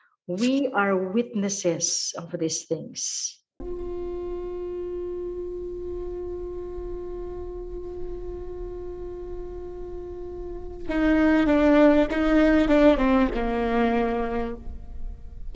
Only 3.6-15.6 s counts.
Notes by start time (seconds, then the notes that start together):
3.60 F4
10.88 D#4
11.46 D4
12.10 D#4
12.68 D4
12.97 C4
13.34 A#3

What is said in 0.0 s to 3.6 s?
we are witnesses of these things.